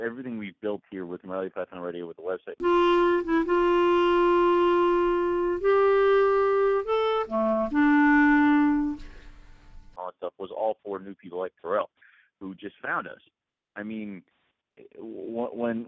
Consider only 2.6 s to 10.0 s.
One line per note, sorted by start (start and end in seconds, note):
2.60 3.22 F4
3.24 3.44 E4
3.45 5.61 F4
5.61 6.84 G4
6.84 7.26 A4
7.27 7.69 A3
7.71 8.96 D4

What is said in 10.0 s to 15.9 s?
all that stuff was all for new people like Terrell who just found us. I mean, when